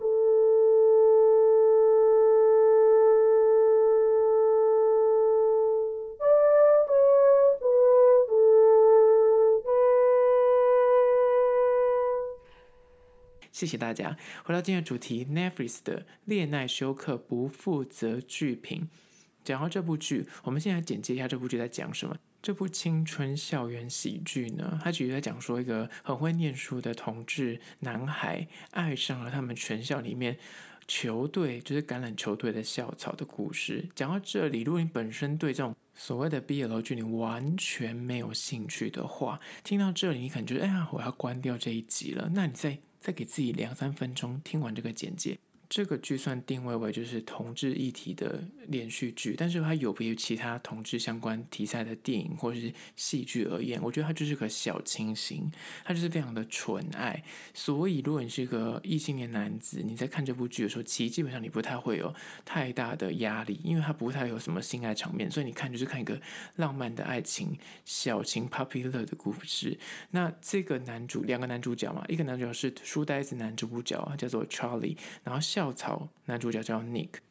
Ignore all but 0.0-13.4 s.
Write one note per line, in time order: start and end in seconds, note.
0.00 6.19 A4
6.19 6.87 D5
6.87 7.56 C#5
7.61 8.28 B4
8.28 9.64 A4
9.64 12.40 B4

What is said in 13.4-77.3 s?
谢谢大家。回到今天的主题，Netflix 的恋爱休克不负责剧评。讲到这部剧，我们现在简介一下这部剧在讲什么。这部青春校园喜剧呢，它其实在讲说一个很会念书的同志男孩爱上了他们全校里面球队，就是橄榄球队的校草的故事。讲到这里，如果你本身对这种所谓的 BL 剧你完全没有兴趣的话，听到这里你可能觉得，哎呀，我要关掉这一集了。那你再再给自己两三分钟，听完这个简介。这个剧算定位为就是同志议题的连续剧，但是它有别于其他同志相关题材的电影或者是戏剧而言，我觉得它就是个小清新，它就是非常的纯爱。所以如果你是一个异性恋男子，你在看这部剧的时候，其实基本上你不太会有太大的压力，因为它不太有什么性爱场面，所以你看就是看一个 浪漫的爱情小情 puppy love 的故事。那这个男主两个男主角嘛，一个男主角是书呆子男主角，叫做 Charlie，然后校草男主角叫 Nick。